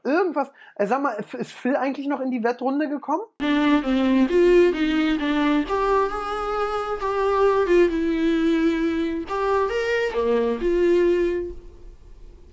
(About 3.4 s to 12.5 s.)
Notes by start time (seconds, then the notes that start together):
3.40 D4
3.82 C4
4.29 F4
4.72 D#4
5.19 D4
5.68 G4
6.09 G#4
7.00 G4
7.66 F4
7.88 E4
9.29 G4
9.69 A#4
10.13 A#3
10.60 F4